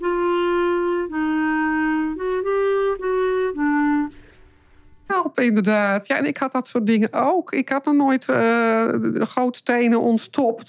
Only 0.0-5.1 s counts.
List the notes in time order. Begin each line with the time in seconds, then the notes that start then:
0.00 F4
1.08 D#4
2.16 F#4
2.42 G4
2.99 F#4
3.53 D4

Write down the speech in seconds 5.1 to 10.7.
Help, inderdaad. Ja, en ik had dat soort dingen ook. Ik had nog nooit eh, de gootstenen ontstopt...